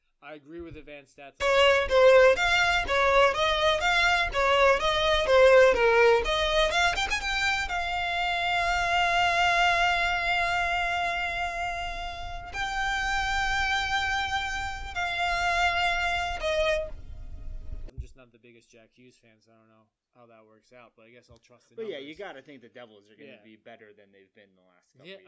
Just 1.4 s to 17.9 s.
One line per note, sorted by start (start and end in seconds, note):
1.40 1.88 C#5
1.88 2.36 C5
2.36 2.84 F5
2.87 3.34 C#5
3.34 3.80 D#5
3.80 4.28 F5
4.33 4.79 C#5
4.79 5.26 D#5
5.26 5.74 C5
5.74 6.22 A#4
6.25 6.71 D#5
6.71 6.95 F5
6.95 7.07 G5
7.10 7.20 G#5
7.20 7.68 G5
7.68 12.52 F5
12.53 14.94 G5
14.94 16.39 F5
16.40 16.89 D#5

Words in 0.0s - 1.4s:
I agree with advanced stats.